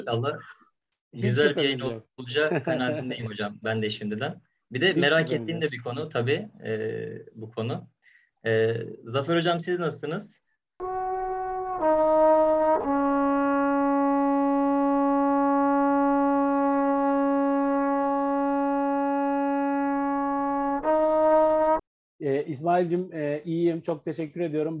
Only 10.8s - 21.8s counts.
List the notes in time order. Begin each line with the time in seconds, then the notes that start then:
10.80 F#4
11.80 D#4
12.83 C#4
20.83 D#4